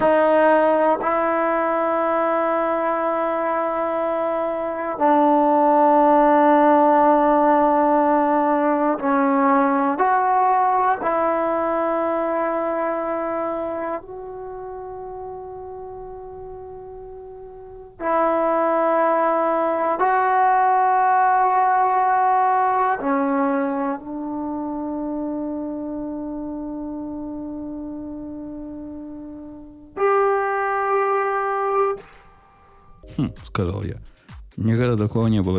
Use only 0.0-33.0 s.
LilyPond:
\new Staff \with { instrumentName = "trombone" } { \time 4/4 \tempo 4 = 60 dis'4 e'2.~ | e'4 d'2.~ | d'4 cis'4 fis'4 e'4~ | e'2 fis'2~ |
fis'2 e'2 | fis'2. cis'4 | d'1~ | d'2 g'2 | }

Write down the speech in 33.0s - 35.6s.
Хм, сказал я. Никогда такого не было.